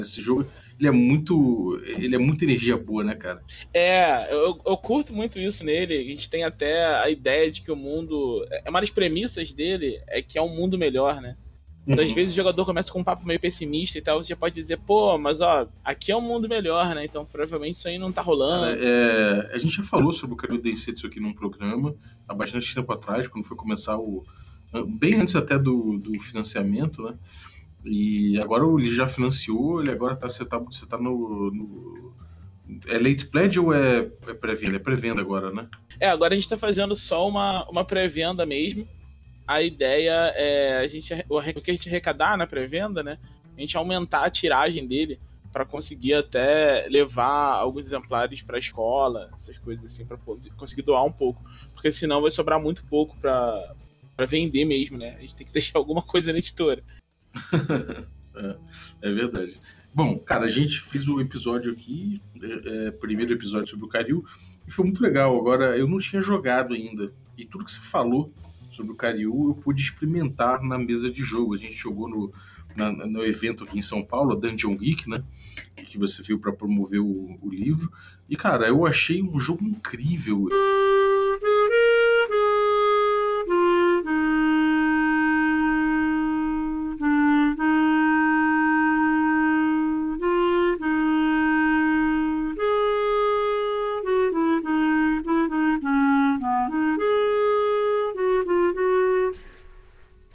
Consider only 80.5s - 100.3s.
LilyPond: \new Staff \with { instrumentName = "clarinet" } { \time 4/4 \tempo 4 = 102 g'4. gis'8 ais'4 gis'4~ | gis'4 f'4 dis'2~ | dis'2. d'4 | dis'1~ |
dis'8 f'4 dis'2~ dis'8~ | dis'8 gis'2~ gis'8 fis'8 e'8 | dis'4 e'8 dis'8 cis'4 b8 dis'8 | gis'2 fis'8 f'8 fis'4 | }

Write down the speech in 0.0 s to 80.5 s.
Esse jogo, ele é muito. Ele é muita energia boa, né, cara? É, eu, eu curto muito isso nele. A gente tem até a ideia de que o mundo. É uma das premissas dele é que é um mundo melhor, né? Então, às vezes o jogador começa com um papo meio pessimista e tal, você já pode dizer, pô, mas ó, aqui é um mundo melhor, né? Então provavelmente isso aí não tá rolando. É, a gente já falou sobre o Cario Densetsu aqui num programa, há bastante tempo atrás, quando foi começar o. Bem antes até do, do financiamento, né? E agora ele já financiou, ele agora tá, você tá, você tá no, no é late pledge ou é, é pré-venda? É pré-venda agora, né? É, agora a gente tá fazendo só uma, uma pré-venda mesmo a ideia é a gente o que a gente arrecadar na pré-venda, né? A gente aumentar a tiragem dele para conseguir até levar alguns exemplares para a escola, essas coisas assim, para conseguir doar um pouco, porque senão vai sobrar muito pouco para vender mesmo, né? A gente tem que deixar alguma coisa na editora. é, é, verdade. Bom, cara, a gente fez o episódio aqui, é, é, primeiro episódio sobre o Caril, e foi muito legal. Agora, eu não tinha jogado ainda, e tudo que você falou sobre o Cariú, eu pude experimentar na mesa de jogo. A gente jogou no, na, no evento aqui em São Paulo, Dungeon Geek, né? Que você viu para promover o, o, livro. E, cara, eu achei um jogo incrível.